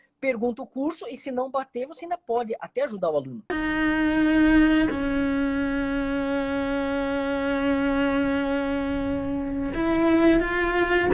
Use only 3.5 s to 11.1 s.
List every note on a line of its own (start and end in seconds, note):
3.50 4.88 D#4
4.89 9.72 C#4
9.74 10.40 E4
10.40 11.09 F4